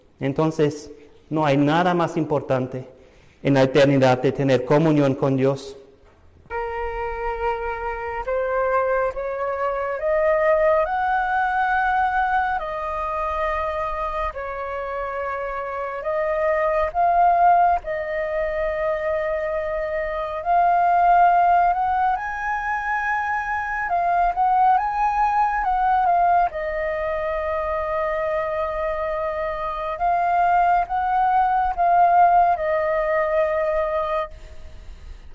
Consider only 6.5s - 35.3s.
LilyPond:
\new Staff \with { instrumentName = "flute" } { \time 4/4 \tempo 4 = 69 ais'2 c''4 cis''4 | dis''4 fis''2 dis''4~ | dis''4 cis''2 dis''4 | f''4 dis''2. |
f''4. fis''8 gis''2 | f''8 fis''8 gis''4 fis''8 f''8 dis''4~ | dis''2. f''4 | fis''4 f''4 dis''2 | }